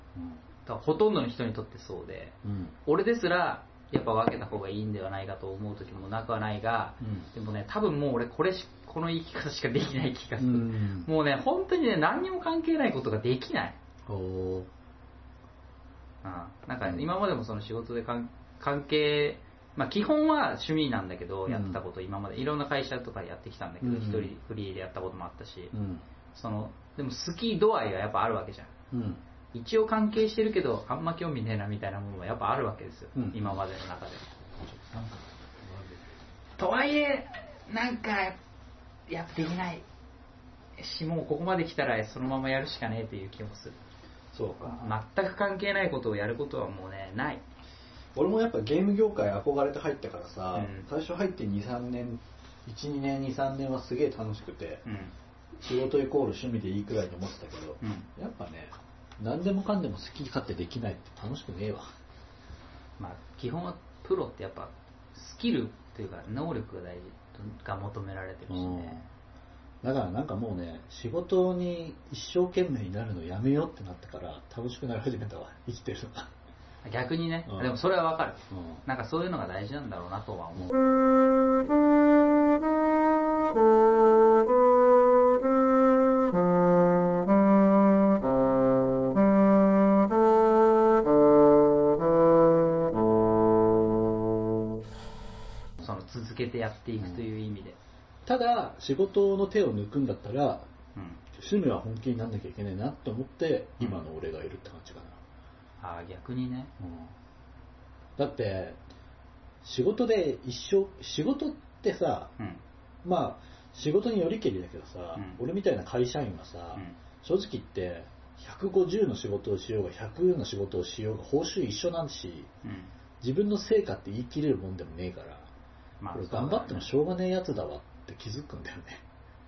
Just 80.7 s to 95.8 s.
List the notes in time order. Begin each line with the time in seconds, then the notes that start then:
80.70 C4
81.68 D4
82.60 D#4
83.54 A3
84.45 B3
85.40 C4
86.32 F3
87.25 G3
88.20 C3
89.14 G3
90.09 A3
91.03 D3
91.98 E3
92.91 A2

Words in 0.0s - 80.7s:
うん。だからほとんどの人にとってそうで、うん。俺ですら、やっぱ分けた方がいいんではないかと思う時もなくはないが、うんでもね、多分もう俺これし、この言い方しかできない気がする。うんもうね、本当にね、何にも関係ないことができない。おーうん。なんか今までもその仕事で関関係、まあ基本は趣味なんだけど、うんやってたこと今までいろんな会社とかでやってきたんだけど、うん一人フリーでやったこともあったし、うん。その、でも好き度合いがやっぱあるわけじゃん。うん。一応関係してるけど、あんま興味ねえなみたいなものもやっぱあるわけですよ。うん今までの中で。とはいえ、なんか、やっぱできない。し、もうここまで来たらそのままやるしかねえっていう気もする。そうか。全く関係ないことをやることはもうね、ない。俺もやっぱゲーム業界憧れて入ったからさ、うん最初入って2、3年、1、2年、2、3年はすげえ楽しくて、うん。仕事イコール趣味でいいくらいに思ってたけど、うんやっぱね、何でもかんでも好き勝手できないって楽しくねえわ。まあ、基本はプロってやっぱ、スキルっていうか、能力が大事が求められてるしね。だからなんかもうね、仕事に一生懸命になるのやめようってなってから楽しくなり始めたわ、生きてるのが。逆にね、うんでもそれはわかる。うんなんかそういうのが大事なんだろうなとは思う。